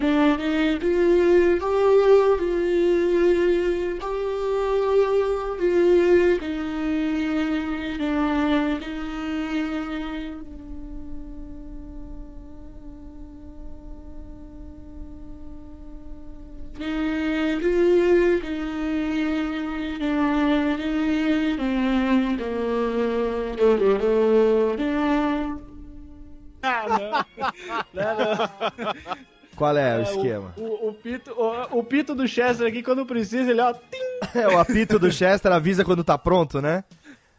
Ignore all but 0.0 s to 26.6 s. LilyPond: \new Staff \with { instrumentName = "viola" } { \time 4/4 \tempo 4 = 75 d'8 dis'8 f'4 g'4 f'4~ | f'4 g'2 f'4 | dis'2 d'4 dis'4~ | dis'4 d'2.~ |
d'1~ | d'4 dis'4 f'4 dis'4~ | dis'4 d'4 dis'4 c'4 | ais4. a16 g16 a4 d'4 | }